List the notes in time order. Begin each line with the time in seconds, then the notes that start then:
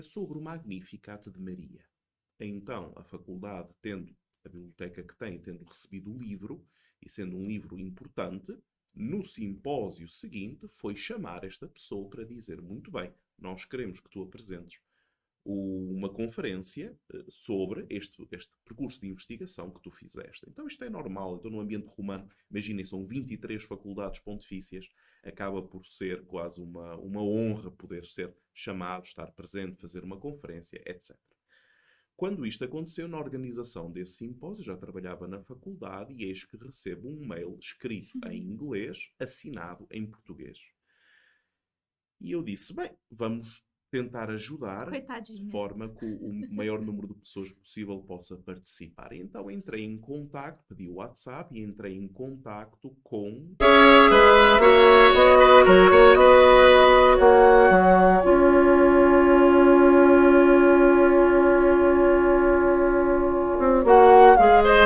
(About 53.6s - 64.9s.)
53.60 C#4 G#4 C#5 E5
54.11 G#3 B4
54.58 A#3 F#4 C#5
55.14 B3 D#5
55.39 B4
55.64 F#3 A#4 C#5
55.91 A#3 C#5
56.14 B3 B4 D#5
57.16 A#3 C#5 F#5
57.69 F#3
58.20 C#4 F4 G#5
63.58 C4
63.84 A#3 F#4 F#5
64.36 G#3 G#4 F5
64.64 C5 D#5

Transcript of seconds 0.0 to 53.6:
sobre o Magnificat de Maria. Então, a faculdade, tendo a biblioteca que tem, tendo recebido o livro, e sendo um livro importante, no simpósio seguinte foi chamar esta pessoa para dizer: muito bem, nós queremos que tu apresentes uma conferência eh, sobre este, este percurso de investigação que tu fizeste. Então isto é normal. Então no ambiente romano, imaginem, são 23 faculdades pontifícias, acaba por ser quase uma, uma honra poder ser chamado, estar presente, fazer uma conferência, etc. Quando isto aconteceu na organização desse simpósio, já trabalhava na faculdade e eis que recebo um mail escrito em uhum. inglês, assinado em português. E eu disse: bem, vamos tentar ajudar Coitadinha. de forma que o maior número de pessoas possível possa participar. E então entrei em contato, pedi o WhatsApp e entrei em contato com